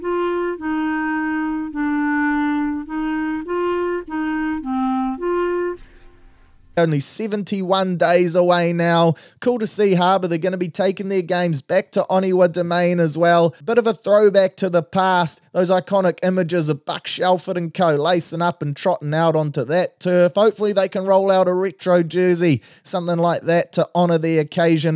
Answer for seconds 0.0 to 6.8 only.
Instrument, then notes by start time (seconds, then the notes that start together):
clarinet
0.00 F4
0.57 D#4
1.71 D4
2.85 D#4
3.45 F4
4.07 D#4
4.61 C4
5.17 F4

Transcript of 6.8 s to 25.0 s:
Only 71 days away now. Cool to see Harbour. They're going to be taking their games back to Onewa Domain as well. Bit of a throwback to the past. Those iconic images of Buck Shelford and co lacing up and trotting out onto that turf. Hopefully they can roll out a retro jersey, something like that to honour the occasion